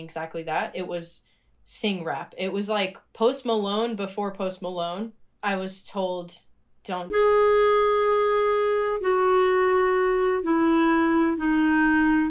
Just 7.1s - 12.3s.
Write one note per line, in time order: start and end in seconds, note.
7.10 9.00 G#4
9.00 10.42 F#4
10.42 11.37 E4
11.37 12.30 D#4